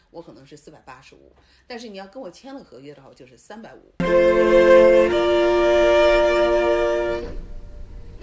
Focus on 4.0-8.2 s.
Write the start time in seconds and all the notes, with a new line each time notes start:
4.00 A3 C5
4.06 F4
5.07 A#3 A#4 D5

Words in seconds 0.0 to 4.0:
我可能是四百八十五，但是你要跟我签了合约的话，就是三百五，